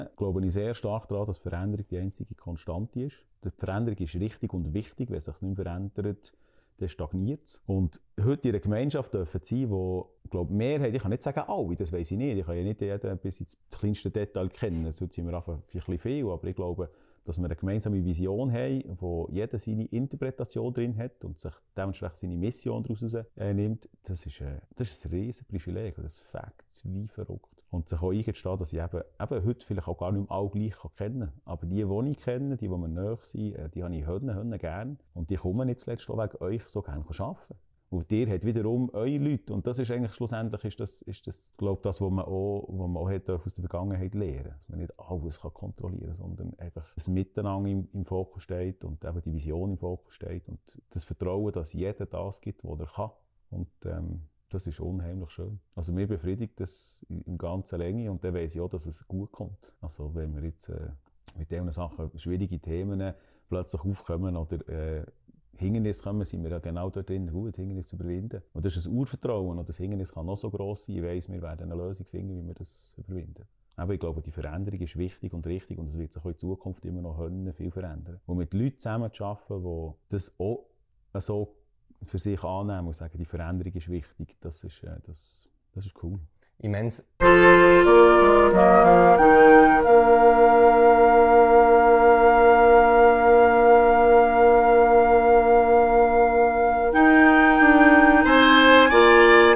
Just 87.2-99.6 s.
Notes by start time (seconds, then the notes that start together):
87.20 F3 F4 A4 C5
87.84 A#3 A#4 D5
88.21 G#3
88.52 F#3 A#3 D#5
88.83 F3 F5
89.16 D#3 D#4 G5
89.83 A#3 D4 F5
96.92 D#4 G5
97.60 D4
98.24 C4 C5 G#5
98.89 A#3 F4 D5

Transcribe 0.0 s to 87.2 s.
glaube ich sehr stark daran, dass Veränderung die einzige Konstante ist. Die Veränderung ist richtig und wichtig, wenn sich nicht verändert, dann stagniert es. Und heute in einer Gemeinschaft dürfen sein, wo, glaube Mehrheit, ich kann nicht sagen alle, das weiß ich nicht, ich kann ja nicht jeden bis ins kleinste Detail kennen, heute sind wir einfach ein bisschen viel, aber ich glaube, dass wir eine gemeinsame Vision haben, wo jeder seine Interpretation drin hat und sich dementsprechend seine Mission daraus äh, nimmt, das ist, äh, das ist ein riesen Privileg, das Fakt wie verrückt. Und sich auch eingestehen, dass ich eben, eben heute vielleicht auch gar nicht mehr alle gleich kennen kann. Aber die, die ich kenne, die, die mir nahe sind, äh, die habe ich heute, heute gerne. Und die kommen nicht zuletzt auch wegen euch so gerne arbeiten. Und ihr habt wiederum eure Leute. Und das ist eigentlich schlussendlich ist das, ist das glaube das, was man auch, was man auch hat aus der Vergangenheit lernen Dass man nicht alles kann kontrollieren kann, sondern einfach das Miteinander im, im Fokus steht und eben die Vision im Fokus steht und das Vertrauen, dass jeder das gibt, was er kann. Und ähm, das ist unheimlich schön. Also mir befriedigt das in ganzer Länge und dann weiss ich auch, dass es gut kommt. Also wenn wir jetzt äh, mit diesen Sachen schwierige Themen plötzlich aufkommen oder äh, Hindernis kommen, sind wir ja genau dort drin, gut, Hindernis zu überwinden. Und das ist ein Urvertrauen und das Hindernis kann noch so gross sein. Ich weiss, wir werden eine Lösung finden, wie wir das überwinden. Aber ich glaube, die Veränderung ist wichtig und richtig und es wird sich auch in Zukunft immer noch viel verändern. Und mit Leuten zusammen zu arbeiten, die das auch so für sich annehmen und sagen, die Veränderung ist wichtig, das ist, äh, das, das ist cool. Immens,